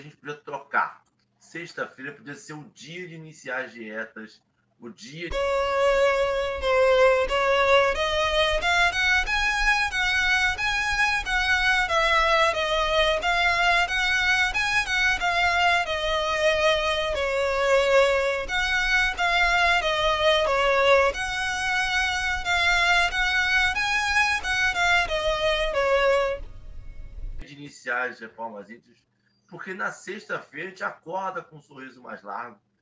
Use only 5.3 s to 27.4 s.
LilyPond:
\new Staff \with { instrumentName = "violin" } { \time 4/4 \tempo 4 = 91 cis''2 c''4 cis''4 | dis''4 f''8 fis''8 gis''4 fis''4 | gis''4 fis''4 e''4 dis''4 | f''4 fis''4 gis''8 fis''8 f''4 |
dis''2 cis''2 | fis''4 f''4 dis''4 cis''4 | fis''2 f''4 fis''4 | gis''4 fis''8 f''8 dis''4 cis''4 | }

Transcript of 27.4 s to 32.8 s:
de iniciar as reformas íntimas porque na sexta-feira a gente acorda com um sorriso mais largo.